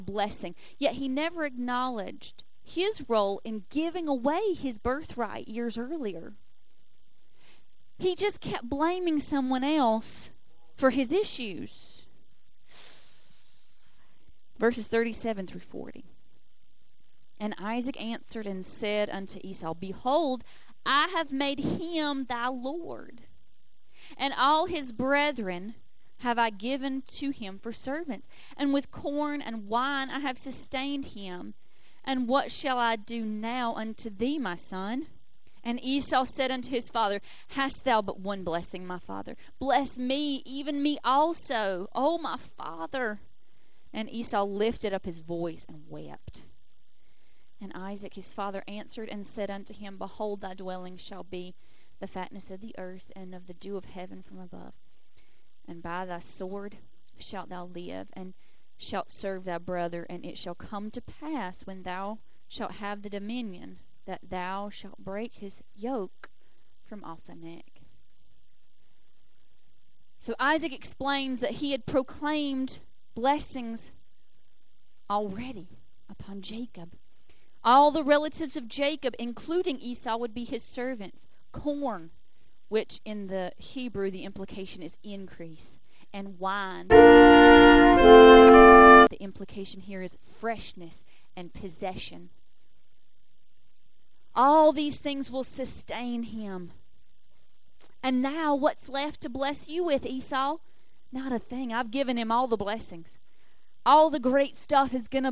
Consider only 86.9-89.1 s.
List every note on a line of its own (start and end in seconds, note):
86.90 87.98 A#3
86.90 88.00 D4
86.90 89.07 F4
86.90 87.96 A#4
87.96 89.07 A3
87.96 89.07 C4
87.96 88.51 C5
88.52 89.07 D5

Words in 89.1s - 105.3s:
the implication here is freshness and possession. All these things will sustain him. And now, what's left to bless you with, Esau? Not a thing. I've given him all the blessings. All the great stuff is going to